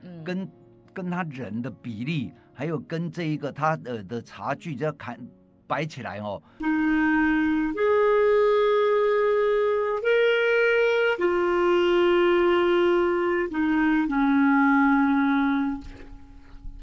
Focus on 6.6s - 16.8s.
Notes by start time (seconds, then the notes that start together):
6.60 D#4
7.74 G#4
10.02 A#4
11.18 F4
13.50 D#4
14.07 C#4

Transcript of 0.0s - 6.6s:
跟跟他人的比例，还有跟这一个他的的茶具这样看摆起来哦，